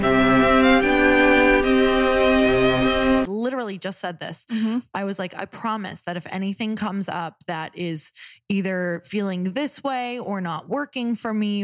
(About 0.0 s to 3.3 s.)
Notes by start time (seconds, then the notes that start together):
0.00 C3 C4 G4 E5
0.42 C4
0.62 F5
0.81 B3 D4 G5
1.62 C4 D#5
2.45 C3
2.84 C4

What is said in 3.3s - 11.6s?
literally just said this Mhm. I was like, I promise that if anything comes up that is either feeling this way or not working for me